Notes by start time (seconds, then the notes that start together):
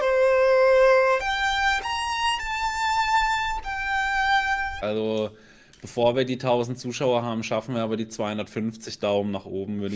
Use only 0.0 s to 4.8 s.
0.00 C5
1.20 G5
1.83 A#5
2.39 A5
3.64 G5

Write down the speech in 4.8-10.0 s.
Also bevor wir die 1000 Zuschauer haben, schaffen wir aber die 250 Daumen nach oben, würde